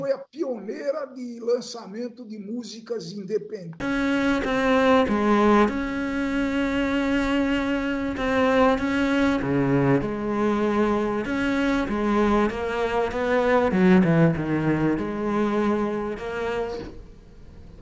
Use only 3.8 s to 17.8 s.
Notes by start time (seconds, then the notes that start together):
3.80 C#4
4.44 C4
5.08 G#3
5.68 C#4
8.16 C4
8.78 C#4
9.41 C#3
10.01 G#3
11.25 C#4
11.88 G#3
12.50 A#3
13.11 B3
13.71 F#3
14.03 E3
14.36 D#3
14.97 G#3
16.17 A#3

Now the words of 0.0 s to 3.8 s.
foi a pioneira de lançamento de músicas independ...